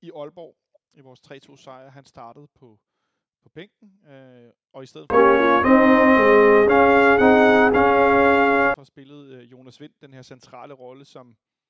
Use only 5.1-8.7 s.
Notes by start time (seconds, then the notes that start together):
5.10 A#3 C#4 G4 C#5
5.39 F4
5.61 C4 D#4 D#5
6.16 G#3 G#4
6.66 C#4 F5
7.18 C4 D#4 F#5
7.73 C#4 F5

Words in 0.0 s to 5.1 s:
i Aalborg, i vores 3-2 sejr. Han startede på, på bænken, øh, og i stedet